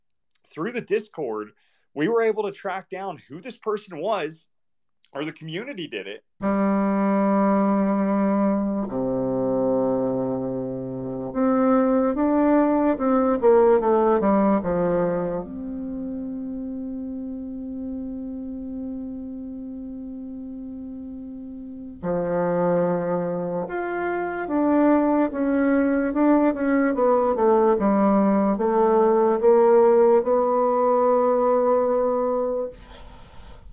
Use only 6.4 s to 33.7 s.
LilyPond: \new Staff \with { instrumentName = "bassoon" } { \time 4/4 \tempo 4 = 73 g2. c4~ | c2 c'4 d'4 | c'8 ais8 a8 g8 f4 c'4~ | c'1~ |
c'2. f4~ | f4 f'4 d'4 cis'4 | d'8 cis'8 b8 a8 g4 a4 | ais4 b2. | }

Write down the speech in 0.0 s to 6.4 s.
through the Discord, we were able to track down who this person was, or the community did it.